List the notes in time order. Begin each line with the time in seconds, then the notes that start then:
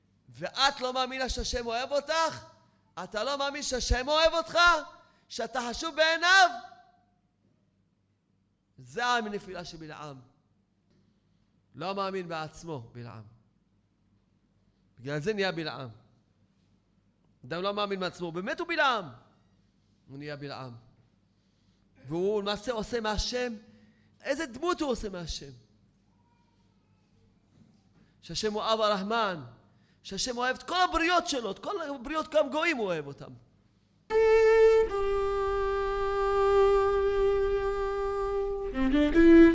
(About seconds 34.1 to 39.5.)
34.10 A4
34.89 G4
38.72 C4
38.92 D4
39.14 E4